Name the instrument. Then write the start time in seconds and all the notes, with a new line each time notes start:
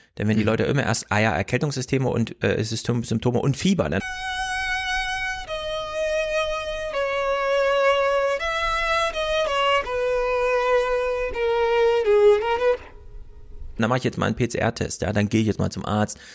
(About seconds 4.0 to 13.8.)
violin
4.00 F#5
5.47 D#5
6.93 C#5
8.39 E5
9.13 D#5
9.46 C#5
9.85 B4
11.34 A#4
12.04 G#4
12.41 A#4
12.58 B4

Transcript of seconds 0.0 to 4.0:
Denn wenn die Leute immer erst, ah ja, Erkältungssysteme und äh, Symptome und Fieber, dann,